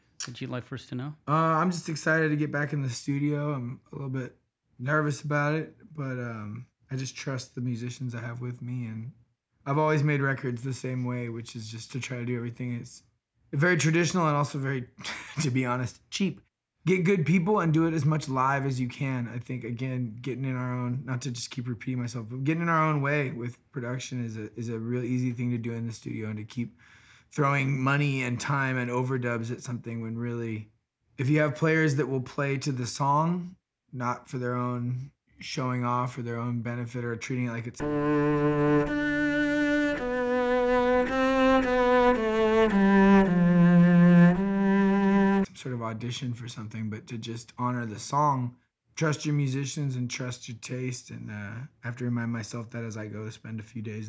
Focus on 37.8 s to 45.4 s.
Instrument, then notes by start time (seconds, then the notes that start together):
cello
37.80 D3
38.87 D4
39.98 B3
41.08 C4
41.63 B3
42.15 A3
42.71 G3
43.26 F3
44.35 G3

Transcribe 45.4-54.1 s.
some sort of audition for something but to just honor the song trust your musicians and trust your taste. And uh, i have to remind myself that as i go spend a few days